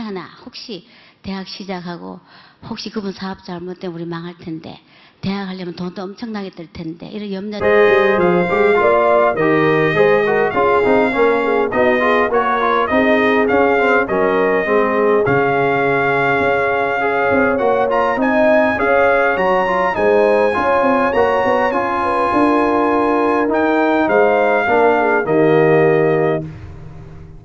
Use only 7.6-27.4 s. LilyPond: <<
  \new Staff \with { instrumentName = "trumpet" } { \time 4/4 \tempo 4 = 102 dis''4 f''2 dis''4~ | dis''4 f''2 dis''4 | cis''4 dis''4 f''4 dis''4~ | dis''4 f''2.~ |
f''4 fis''8 ais''8 gis''4 f''4 | ais''4 gis''2 ais''4 | gis''2. g''4 | f''2 dis''2 | }
  \new Staff \with { instrumentName = "horn" } { \time 4/4 c''2 d''4 ais'4 | c''8 ais'8 gis'4 ais'8 gis'8 fis'8 gis'8 | ais'4 gis'2 ais'4 | gis'1 |
cis''2 dis''4 cis''4~ | cis''4 c''4 cis''2~ | cis''8 b'8 ais'2. | c''4 ais'8 gis'8 g'2 | }
  \new Staff \with { instrumentName = "trombone" } { \time 4/4 gis'4. g'8 f'4 g'4 | gis'8 fis'8 f'8 dis'8 cis'4 dis'8 f'8 | fis'8 f'8 dis'4 cis'8 c'8 cis'4 | c'4 cis'2. |
gis'4 fis'8 f'8 dis'4 gis'4 | fis'8 f'8 dis'4 f'4 fis'4 | f'2. dis'4~ | dis'4 d'4 ais2 | }
  \new Staff \with { instrumentName = "tuba" } { \time 4/4 gis8 g8 f8 gis8 ais4 dis4 | gis4 cis'8 c'8 ais4 b4 | ais4 c'4 cis'4 fis4 | gis4 cis2 cis'4~ |
cis'8 c'8 ais4 c'4 cis'4 | fis4 gis4 cis'8 c'8 ais8 b8 | cis'4 d'2 dis'4 | gis4 ais4 dis2 | }
>>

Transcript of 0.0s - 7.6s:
하나 혹시 대학 시작하고 혹시 그분 사업 잘못되면 우리 망할 텐데 대학 하려면 돈도 엄청나게 들 텐데 이런 염려